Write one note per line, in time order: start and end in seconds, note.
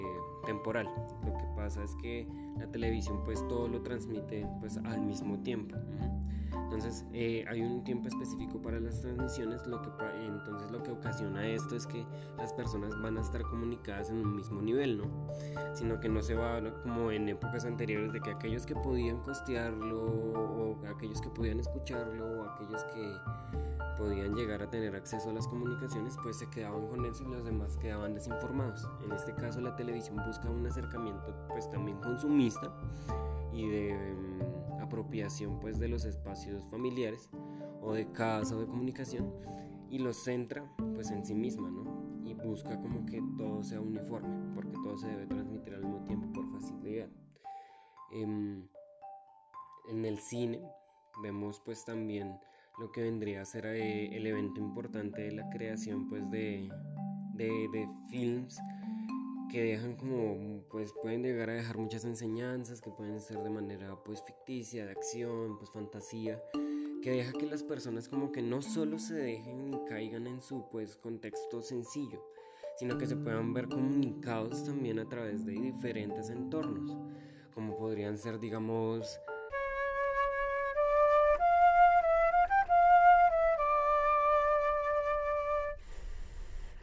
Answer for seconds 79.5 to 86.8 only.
79.50 80.74 C#5
80.74 81.37 D5
81.38 82.01 F5
82.01 82.30 E5
82.30 82.46 F5
82.49 82.64 G5
82.68 83.30 F5
83.30 83.57 E5
83.57 85.78 D5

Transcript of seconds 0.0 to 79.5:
temporal. Lo que pasa es que la televisión pues todo lo transmite pues al mismo tiempo. Entonces eh, hay un tiempo específico para las transmisiones, lo que, entonces lo que ocasiona esto es que las personas van a estar comunicadas en un mismo nivel, ¿no? Sino que no se va como en épocas anteriores de que aquellos que podían costearlo o aquellos que podían escucharlo o aquellos que podían llegar a tener acceso a las comunicaciones, pues se quedaban con eso y los demás quedaban desinformados. En este caso la televisión busca un acercamiento pues también consumista y de mm, apropiación pues de los espacios familiares o de casa o de comunicación y los centra pues en sí misma, ¿no? Y busca como que todo sea uniforme, porque todo se debe transmitir al mismo tiempo por facilidad. Em, en el cine vemos pues también lo que vendría a ser eh, el evento importante de la creación pues de, de, films que dejan como pues pueden llegar a dejar muchas enseñanzas que pueden ser de manera pues ficticia de acción pues fantasía que deja que las personas como que no solo se dejen y caigan en su pues contexto sencillo sino que se puedan ver comunicados también a través de diferentes entornos como podrían ser digamos